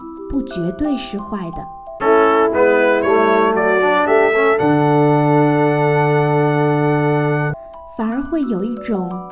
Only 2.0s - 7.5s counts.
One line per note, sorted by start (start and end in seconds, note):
2.00 2.53 A3
2.00 2.51 C#4
2.00 3.52 E4
2.00 2.51 A4
2.53 3.03 G#3
2.53 3.05 B3
2.53 3.02 B4
3.02 3.55 G3
3.02 3.80 A3
3.02 3.53 C#5
3.52 4.06 F#3
3.52 4.04 F#4
3.52 4.06 D5
3.80 4.32 D4
4.06 4.58 A3
4.06 4.32 G4
4.06 4.58 E5
4.33 4.57 C#4
4.33 7.54 A4
4.57 7.54 D3
4.57 7.54 D4
4.57 7.54 F#5